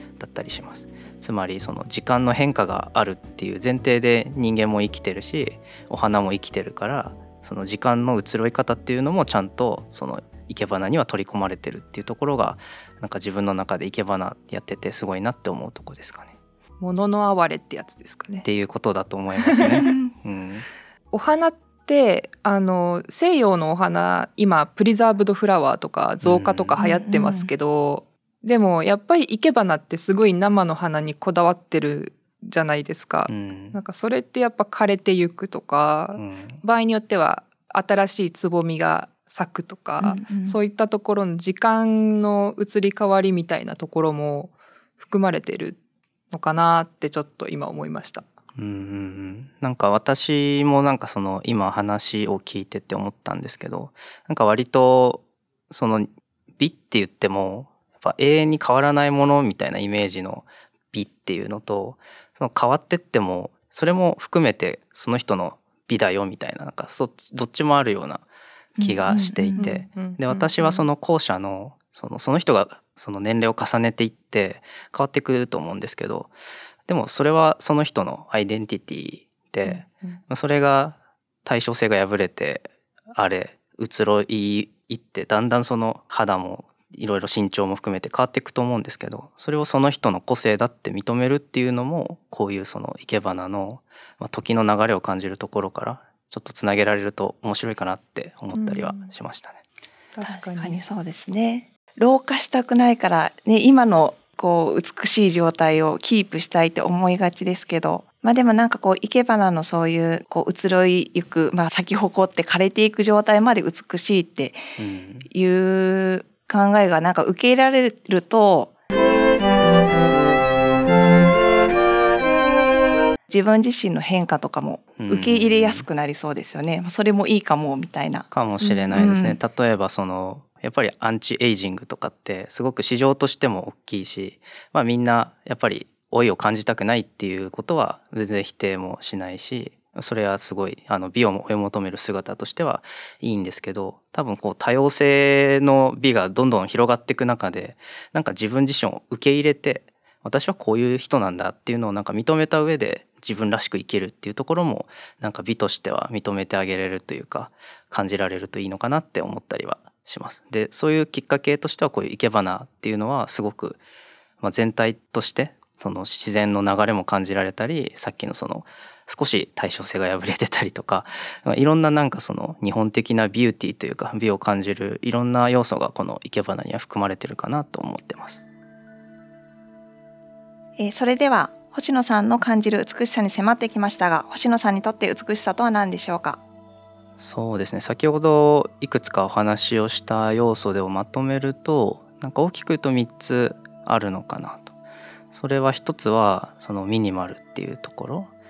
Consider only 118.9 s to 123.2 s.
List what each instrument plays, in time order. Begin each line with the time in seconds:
118.90 cello A3, horn C4, saxophone E4, violin C5
119.38 cello G3, horn B3, saxophone G4, violin D5
119.63 cello F3
119.86 cello E3, horn C4, violin E5
120.12 cello D3
120.36 cello C3
120.86 cello F3, saxophone A4, violin F5
121.21 saxophone C5
121.33 cello A3, horn F4
121.70 cello A#3, saxophone D5, violin G5
122.19 cello C4, horn D#4, saxophone C5
122.42 horn D4
122.68 horn D#4
122.93 saxophone A#4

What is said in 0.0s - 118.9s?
だったりします。つまりその時間の変化があるっていう前提で人間も生きてるしお花も生きてるからその時間の移ろい方っていうのもちゃんとその生け花には取り込まれてるっていうところがなんか自分の中で生け花やっててすごいなって思うとこですかね。ものの哀れってやつですかね。っていうことだと思いますね。うん、お花ってあの西洋のお花今プリザーブドフラワーとか造花とか流行ってますけど、うん、でもやっぱり生け花ってすごい生の花にこだわってるじゃないですか。うん、なんかそれってやっぱ枯れてゆくとか、場合によっては新しいつぼみが咲くとか、うんうん、そういったところの時間の移り変わりみたいなところも含まれてるのかなってちょっと今思いました。うんなんか私もなんかその今話を聞いてて思ったんですけどなんか割とその美って言ってもやっぱ永遠に変わらないものみたいなイメージの美っていうのとその変わってってもそれも含めてその人の美だよみたいななんかそどっちもあるような気がしていて。で私はその後者のそのその人がその年齢を重ねていって変わってくると思うんですけどでもそれはその人のアイデンティティで、うん、それが対称性が破れてあれ移ろいいってだんだんその肌もいろいろ身長も含めて変わっていくと思うんですけどそれをその人の個性だって認めるっていうのもこういうその生け花の、まあ、時の流れを感じるところからちょっとつなげられると面白いかなって思ったりはしましたね。うん、確かにそうですね老化したくないからね今のこう美しい状態をキープしたいって思いがちですけど、まあでもなんかこう生け花のそういうこう移ろいゆく、まあ咲き誇って枯れていく状態まで美しいっていう考えがなんか受け入れられると